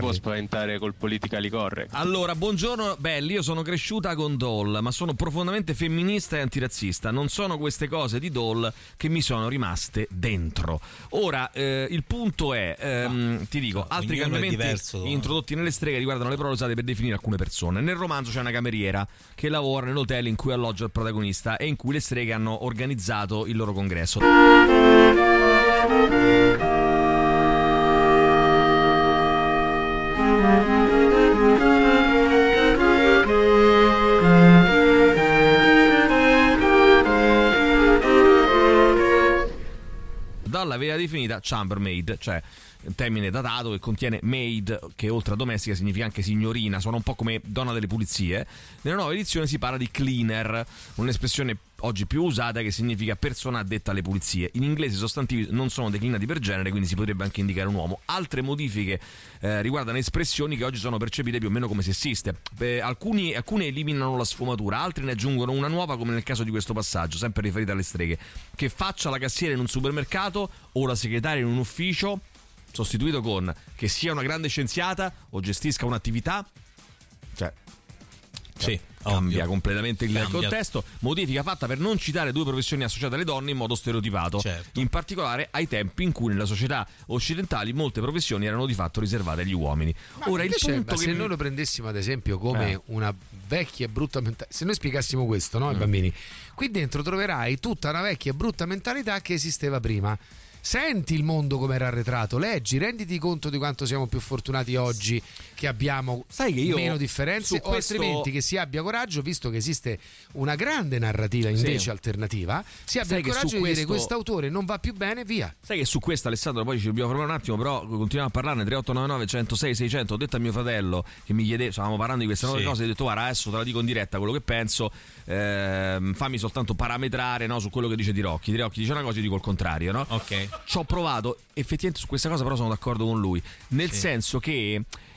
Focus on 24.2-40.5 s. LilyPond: <<
  \new Staff \with { instrumentName = "oboe" } { \time 4/4 \tempo 4 = 126 ais'4 c''4 d''4. dis''8 | f''4 dis''2.~ | dis''1~ | dis''2.~ dis''8 f''8~ |
f''4 fis''4 f''4 dis''4~ | dis''4 f''2 g''4~ | g''4 gis''4 g''4 f''4~ | f''4 dis''2 cis''4 | }
  \new Staff \with { instrumentName = "viola" } { \time 4/4 f'2. ais'8 a'8 | ais'4 g'2.~ | g'1~ | g'8 gis'2.~ gis'8~ |
gis'8 ais'4. gis'8 ais'8 c''4~ | c''2 ais'2~ | ais'4 c''4 g'4 c''4 | ais'8 gis'8 g'4 c''4 ais'4 | }
  \new Staff \with { instrumentName = "clarinet" } { \time 4/4 d'4 c'4 ais8 a8 ais8 c'8 | d'4 ais2.~ | ais1~ | ais8 c'8 ais8 c'8 cis'8 dis'8 c'8 cis'8~ |
cis'4. dis'8 f'8 g'8 gis'4~ | gis'2 d'4 dis'4~ | dis'1 | d'4 dis'4 f'2 | }
  \new Staff \with { instrumentName = "cello" } { \time 4/4 ais4 a4 ais2 | ais,4 dis2.~ | dis1~ | dis8 gis8 g8 gis8 ais8 c'8 gis8 cis'8 |
c'8 ais4 c'8 cis'4 gis4~ | gis4 f4 ais4 dis4 | dis'8 d'8 c'4 ais4 gis4 | ais4 c'8 ais8 a4 ais4 | }
>>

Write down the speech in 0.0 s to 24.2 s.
può spaventare col politically correct. Allora, buongiorno, belli, io sono cresciuta con Doll, ma sono profondamente femminista e antirazzista. Non sono queste cose di Doll che mi sono rimaste dentro. Ora, eh, il punto è, ehm, ti dico, altri ognuno è cambiamenti diverso. introdotti nelle streghe riguardano le parole usate per definire alcune persone. Nel romanzo c'è una cameriera che lavora nell'hotel in cui alloggia il protagonista e in cui le streghe hanno organizzato il loro congresso.